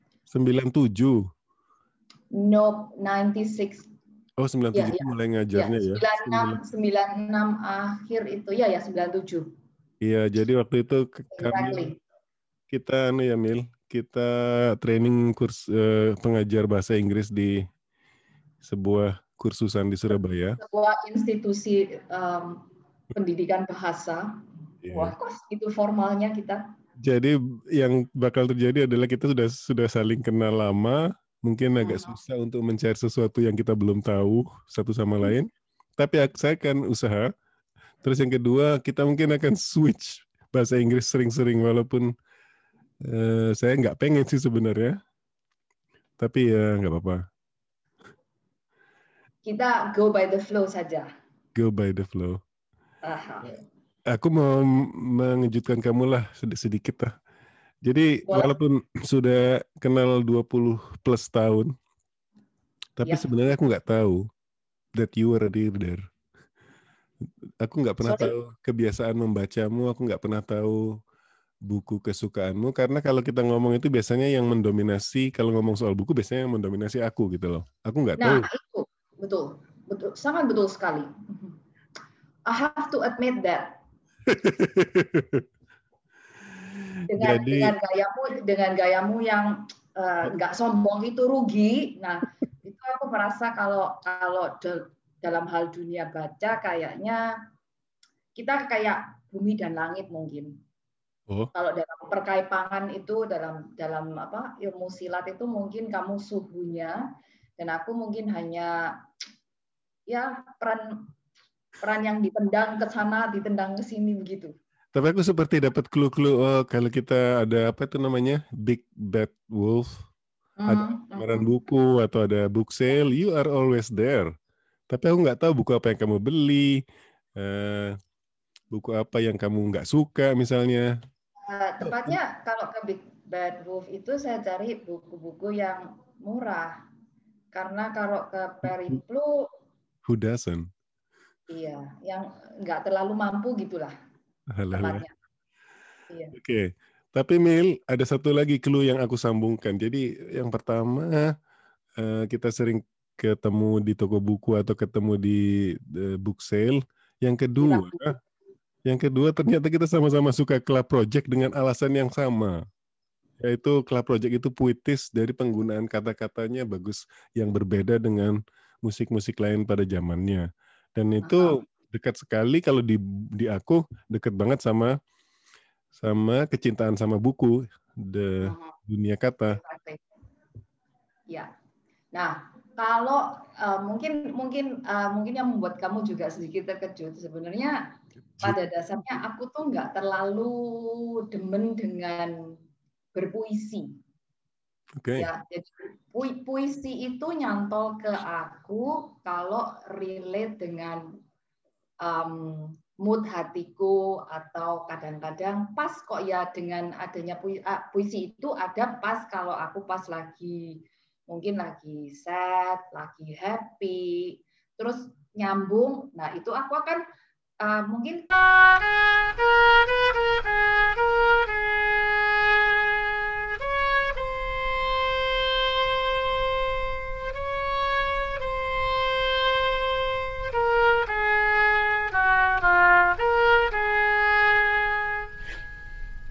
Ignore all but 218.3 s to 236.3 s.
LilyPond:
\new Staff \with { instrumentName = "oboe" } { \time 4/4 \tempo 4 = 113 fis'4 gis'4 ais'4 b'8 ais'8 | gis'4 ais'4 gis'2~ | gis'2 cis''4 c''4~ | c''1~ |
c''4 cis''2 c''4~ | c''2. ais'4 | gis'2 fis'4 f'4 | ais'4 gis'2. | }